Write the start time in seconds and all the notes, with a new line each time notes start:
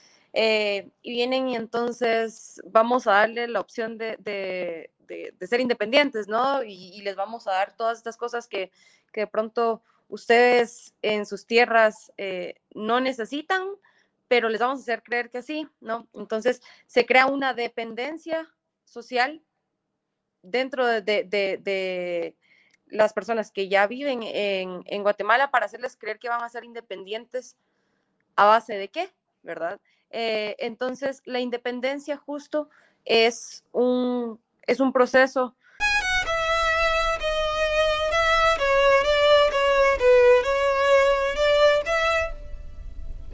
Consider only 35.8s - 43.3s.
35.80 G#5
36.01 F#5
36.26 E5
37.20 D#5
38.11 E5
38.58 C#5
39.04 D5
39.51 C#5
39.99 B4
40.43 C#5
41.35 D5
41.85 E5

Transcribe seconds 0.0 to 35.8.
Eh, y vienen y entonces vamos a darle la opción de, de, ser independientes, ¿no? Y, les vamos a dar todas estas cosas que, que de pronto ustedes en sus tierras no necesitan, pero les vamos a hacer creer que sí, ¿no? Entonces se crea una dependencia social dentro de, las personas que ya viven en, Guatemala para hacerles creer que van a ser independientes a base de qué, ¿verdad? Eh, entonces la independencia justo es un, es un proceso